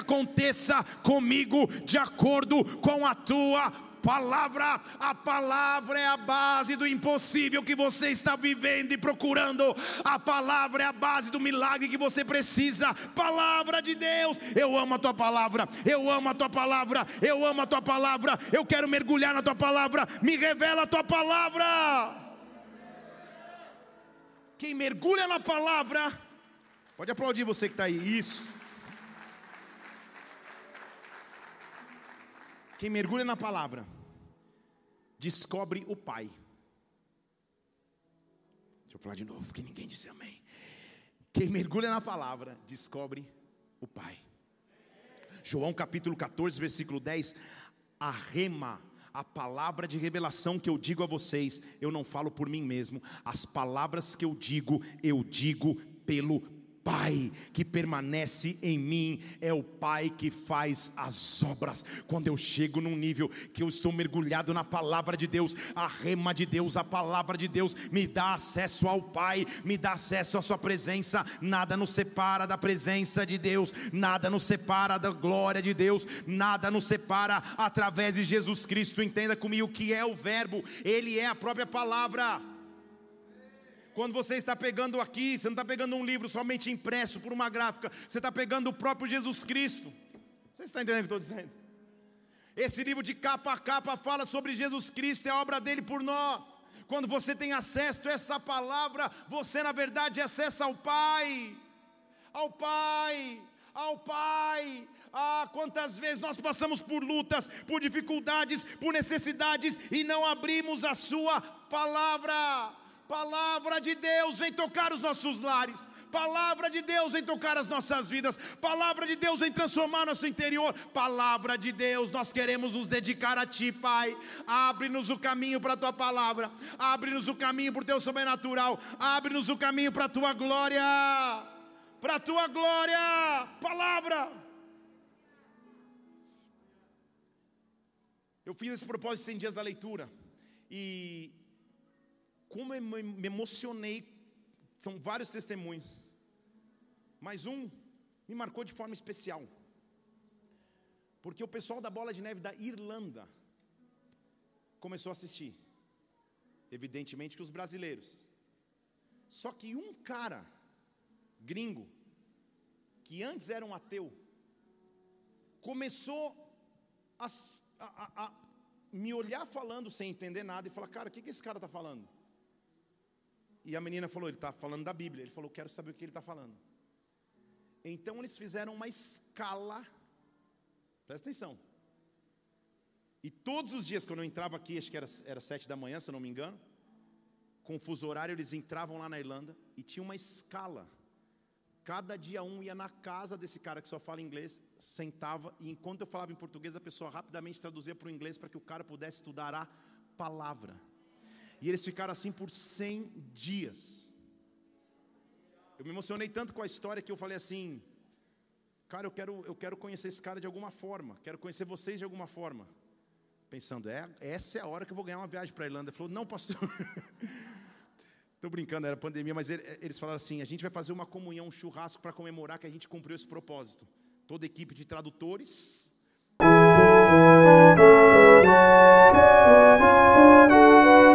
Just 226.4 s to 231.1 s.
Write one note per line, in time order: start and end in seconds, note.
226.40 226.74 E3
226.40 227.43 E4
226.40 226.75 G#4
226.40 227.77 G#5
226.75 227.07 F#3
226.75 227.08 A4
227.07 227.75 E3
227.07 227.76 B4
227.43 227.76 D4
227.76 228.11 A3
227.76 228.44 C#4
227.76 228.11 A4
227.76 228.43 E5
228.11 228.40 G#3
228.11 228.45 B4
228.40 229.08 F#3
228.40 229.80 F#4
228.40 229.12 C#5
228.40 229.12 A5
229.12 229.45 C#4
229.12 229.80 D5
229.12 230.49 G#5
229.45 229.79 B3
229.79 230.13 C#4
229.79 230.48 F4
229.79 230.49 C#5
230.14 231.14 D4
230.49 231.14 F#4
230.49 230.82 A4
230.49 231.14 F#5
230.82 231.14 B4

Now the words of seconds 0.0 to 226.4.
aconteça comigo de acordo com a tua palavra, a palavra é a base do impossível que você está vivendo e procurando, a palavra é a base do milagre que você precisa, palavra de Deus. Eu amo a tua palavra, eu amo a tua palavra, eu amo a tua palavra, eu quero mergulhar na tua palavra, me revela a tua palavra. Quem mergulha na palavra, Pode aplaudir você que está aí. Isso. Quem mergulha na palavra, descobre o Pai. Deixa eu falar de novo, porque ninguém disse amém. Quem mergulha na palavra, descobre o Pai. João capítulo 14, versículo 10. A rema, a palavra de revelação que eu digo a vocês, eu não falo por mim mesmo. As palavras que eu digo, eu digo pelo Pai que permanece em mim, é o Pai que faz as obras. Quando eu chego num nível que eu estou mergulhado na palavra de Deus, a rema de Deus, a palavra de Deus me dá acesso ao Pai, me dá acesso à Sua presença. Nada nos separa da presença de Deus, nada nos separa da glória de Deus, nada nos separa através de Jesus Cristo. Entenda comigo que é o Verbo, Ele é a própria palavra. Quando você está pegando aqui, você não está pegando um livro somente impresso por uma gráfica, você está pegando o próprio Jesus Cristo. Você está entendendo o que eu estou dizendo? Esse livro de capa a capa fala sobre Jesus Cristo, é a obra dele por nós. Quando você tem acesso a essa palavra, você na verdade acessa ao Pai, ao Pai, ao Pai. Ah, quantas vezes nós passamos por lutas, por dificuldades, por necessidades e não abrimos a Sua palavra. Palavra de Deus vem tocar os nossos lares. Palavra de Deus vem tocar as nossas vidas. Palavra de Deus vem transformar nosso interior. Palavra de Deus, nós queremos nos dedicar a Ti, Pai. Abre-nos o caminho para a Tua palavra. Abre-nos o caminho para o Teu sobrenatural. Abre-nos o caminho para a Tua glória. Para a Tua glória. Palavra. Eu fiz esse propósito em dias da leitura. E como eu me emocionei, são vários testemunhos, mas um me marcou de forma especial, porque o pessoal da Bola de Neve da Irlanda começou a assistir, evidentemente que os brasileiros, só que um cara gringo, que antes era um ateu, começou a, a, a, me olhar falando sem entender nada e falar: Cara, o que, que esse cara está falando? E a menina falou: ele está falando da Bíblia. Ele falou: quero saber o que ele está falando. Então eles fizeram uma escala. Presta atenção. E todos os dias, quando eu entrava aqui, acho que era, era sete da manhã, se eu não me engano, com o fuso horário, eles entravam lá na Irlanda e tinha uma escala cada dia um ia na casa desse cara que só fala inglês, sentava e enquanto eu falava em português, a pessoa rapidamente traduzia para o inglês para que o cara pudesse estudar a palavra. E eles ficaram assim por 100 dias. Eu me emocionei tanto com a história que eu falei assim: Cara, eu quero, eu quero conhecer esse cara de alguma forma, quero conhecer vocês de alguma forma. Pensando, é, essa é a hora que eu vou ganhar uma viagem para a Irlanda. Ele falou: Não, pastor. Estou brincando, era pandemia, mas eles falaram assim: a gente vai fazer uma comunhão, um churrasco para comemorar que a gente cumpriu esse propósito. Toda a equipe de tradutores